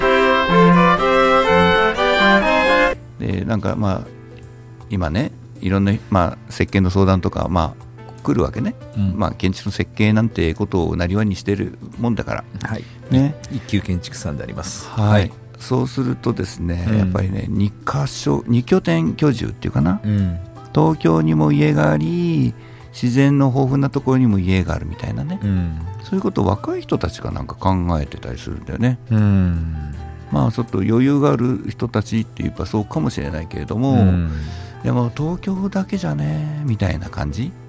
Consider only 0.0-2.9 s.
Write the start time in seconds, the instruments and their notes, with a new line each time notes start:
0.00 cello C4, trombone E4, violin G4, oboe C5
0.48 cello F3, trombone F4, violin A4
0.72 violin B4, oboe D5
0.98 cello C4, trombone G4, violin C5, oboe E5
1.43 cello F2, trombone A4, oboe F#5
1.76 cello A3
1.94 cello B3, trombone G4, violin D5, oboe G5
2.18 cello G3, trombone F4
2.40 cello C4, trombone D#4, violin C5, oboe G#5
2.67 cello D4, trombone F4